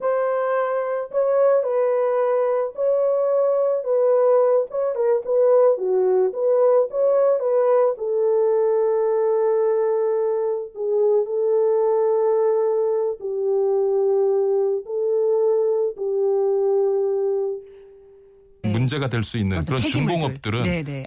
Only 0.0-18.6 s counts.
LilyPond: \new Staff \with { instrumentName = "horn" } { \time 4/4 \tempo 4 = 109 c''2 cis''4 b'4~ | b'4 cis''2 b'4~ | b'8 cis''8 ais'8 b'4 fis'4 b'8~ | b'8 cis''4 b'4 a'4.~ |
a'2.~ a'8 gis'8~ | gis'8 a'2.~ a'8 | g'2. a'4~ | a'4 g'2. | }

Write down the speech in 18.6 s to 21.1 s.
문제가 될 수 있는 그런. 중공업들은 네네.